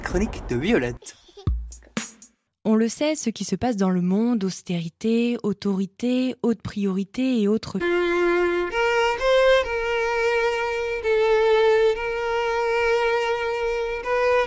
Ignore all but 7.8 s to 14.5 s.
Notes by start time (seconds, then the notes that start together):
7.80 F4
8.70 A#4
9.19 C5
9.63 A#4
11.02 A4
11.95 A#4
14.03 B4